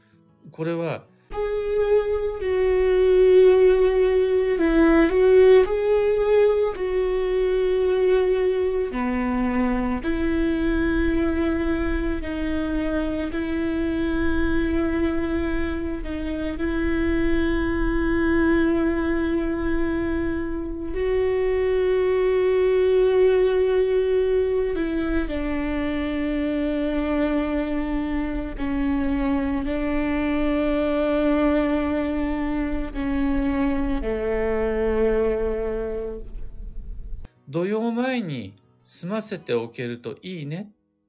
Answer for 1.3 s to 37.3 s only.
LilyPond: \new Staff \with { instrumentName = "viola" } { \time 4/4 \tempo 4 = 55 gis'4 fis'2 e'8 fis'8 | gis'4 fis'2 b4 | e'2 dis'4 e'4~ | e'4. dis'8 e'2~ |
e'2 fis'2~ | fis'4. e'8 d'2~ | d'4 cis'4 d'2~ | d'4 cis'4 a2 | }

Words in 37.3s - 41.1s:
土曜前に済ませておけるといいね